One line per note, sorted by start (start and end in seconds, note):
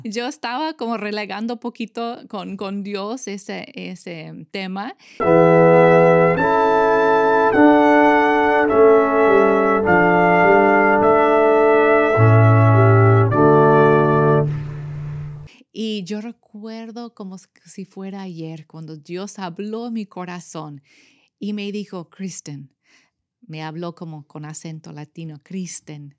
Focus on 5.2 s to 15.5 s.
5.20 6.35 E3
5.20 6.39 B3
5.20 6.37 G#4
5.20 6.35 E5
6.35 7.51 C#4
6.35 7.54 E4
6.35 12.73 A4
6.35 7.52 A5
7.52 8.69 D4
7.52 8.68 D4
7.52 8.67 F#5
8.68 9.26 A3
8.68 9.83 C#4
8.68 9.83 E5
9.26 9.84 G3
9.83 10.42 F3
9.83 12.14 D4
9.83 11.01 F5
10.42 11.00 G3
11.00 12.16 A3
11.00 13.30 E5
12.16 13.31 A2
12.16 13.32 C#4
12.73 13.30 G4
13.30 14.46 D3
13.30 14.47 A3
13.30 14.46 F#4
13.30 14.45 D5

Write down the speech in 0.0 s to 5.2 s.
Yo estaba como relegando un poquito con, con Dios ese, ese tema.